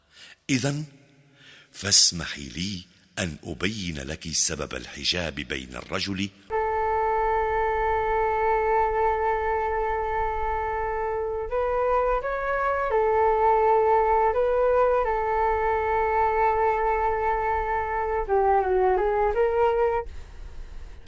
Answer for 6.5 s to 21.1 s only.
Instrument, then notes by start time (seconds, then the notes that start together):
flute
6.50 A4
11.49 B4
12.21 C#5
12.90 A4
14.33 B4
15.04 A4
18.27 G4
18.61 F#4
18.97 G#4
19.34 A#4